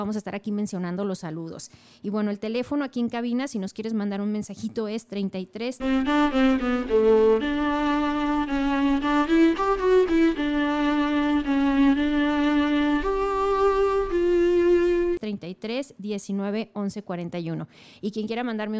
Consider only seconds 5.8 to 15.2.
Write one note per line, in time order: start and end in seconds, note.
5.80 6.06 C4
6.06 6.31 D4
6.31 6.58 C4
6.59 6.86 B3
6.89 7.40 A3
7.40 8.47 D4
8.47 9.01 C#4
9.01 9.27 D4
9.27 9.54 E4
9.57 9.78 G4
9.78 10.05 F#4
10.09 10.35 E4
10.36 11.43 D4
11.44 11.96 C#4
11.96 13.02 D4
13.02 14.09 G4
14.10 15.17 F4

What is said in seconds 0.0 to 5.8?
vamos a estar aquí mencionando los saludos. Y bueno, el teléfono aquí en cabina, si nos quieres mandar un mensajito, es 33